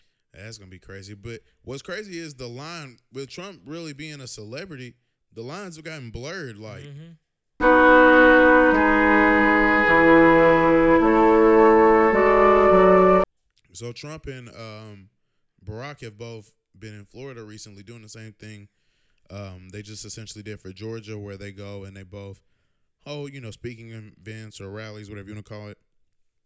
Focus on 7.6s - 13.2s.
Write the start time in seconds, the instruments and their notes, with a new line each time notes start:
7.60 bassoon B3, clarinet D#4, oboe F#4, flute B4
8.71 bassoon G#3, oboe G#4
9.85 bassoon E3, clarinet E4
11.00 bassoon A3, oboe A4, flute C#5
12.11 bassoon G#3, clarinet F#4, flute D5
12.70 bassoon F#3